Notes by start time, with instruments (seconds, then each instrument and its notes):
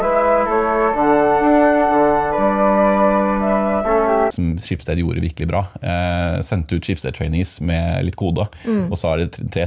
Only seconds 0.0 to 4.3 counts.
0.00 bassoon G#3, trombone E4, flute B4 E5
0.45 bassoon A3, flute A4 C#5
0.93 bassoon D3, trombone D4, flute F#5
1.40 bassoon D4
1.89 bassoon D3
2.31 bassoon G3, flute B4 D5
3.39 flute E5
3.83 bassoon A3, trombone C#4, flute A4
4.07 flute G4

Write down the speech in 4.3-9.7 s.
som Skipsted gjorde virkelig bra. Eh, sendte ut Skipsted-trainees med litt kode, og så er det tre-